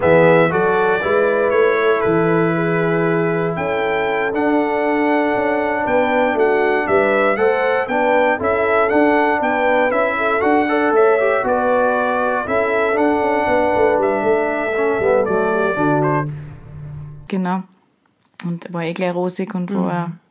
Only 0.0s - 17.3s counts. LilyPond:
<<
  \new Staff \with { instrumentName = "trumpet" } { \time 4/4 \tempo 4 = 118 e''4 d''2 cis''4 | b'2. g''4~ | g''8 fis''2. g''8~ | g''8 fis''4 e''4 fis''4 g''8~ |
g''8 e''4 fis''4 g''4 e''8~ | e''8 fis''4 e''4 d''4.~ | d''8 e''4 fis''2 e''8~ | e''2 d''4. c''8 | }
  \new Staff \with { instrumentName = "horn" } { \time 4/4 gis'4 a'4 b'4. a'8~ | a'4 gis'2 a'4~ | a'2.~ a'8 b'8~ | b'8 fis'4 b'4 c''4 b'8~ |
b'8 a'2 b'4. | a'4 d''8 cis''4 b'4.~ | b'8 a'2 b'4. | a'2~ a'8 g'8 fis'4 | }
  \new Staff \with { instrumentName = "trombone" } { \time 4/4 b4 fis'4 e'2~ | e'1~ | e'8 d'2.~ d'8~ | d'2~ d'8 a'4 d'8~ |
d'8 e'4 d'2 e'8~ | e'8 fis'8 a'4 g'8 fis'4.~ | fis'8 e'4 d'2~ d'8~ | d'4 cis'8 b8 a4 d'4 | }
  \new Staff \with { instrumentName = "tuba" } { \time 4/4 e4 fis4 gis4 a4 | e2. cis'4~ | cis'8 d'2 cis'4 b8~ | b8 a4 g4 a4 b8~ |
b8 cis'4 d'4 b4 cis'8~ | cis'8 d'4 a4 b4.~ | b8 cis'4 d'8 cis'8 b8 a8 g8 | a4. g8 fis4 d4 | }
>>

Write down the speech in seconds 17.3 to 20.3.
genau. Und war eh gleich rosig und war, mhm.